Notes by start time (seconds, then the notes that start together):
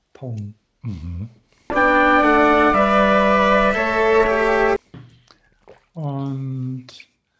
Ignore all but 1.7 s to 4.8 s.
1.70 B3 D4 D5 G5
2.21 A3 F#5
2.73 G3 B4 E5
3.74 A3 A4 C#5
4.26 G4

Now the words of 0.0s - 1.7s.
Pong.